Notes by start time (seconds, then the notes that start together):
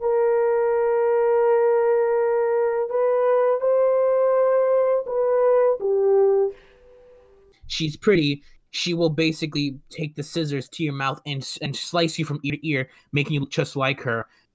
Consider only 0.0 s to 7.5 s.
0.00 A#4
2.89 B4
3.60 C5
5.06 B4
5.80 G4